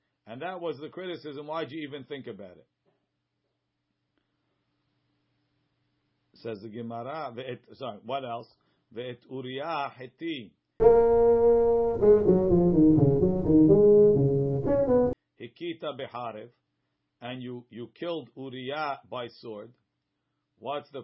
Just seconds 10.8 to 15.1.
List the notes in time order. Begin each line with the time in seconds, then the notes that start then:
10.80 A#3
12.00 G#3
12.27 F#3
12.50 F3
12.72 D#3
12.97 C#3
13.20 F#3
13.44 D#3
13.68 G#3
14.14 C#3
14.65 C#4
14.87 B3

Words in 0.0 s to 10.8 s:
And that was the criticism. Why'd you even think about it? Says the Gemara. Sorry, what else? Ve'et Uriah heti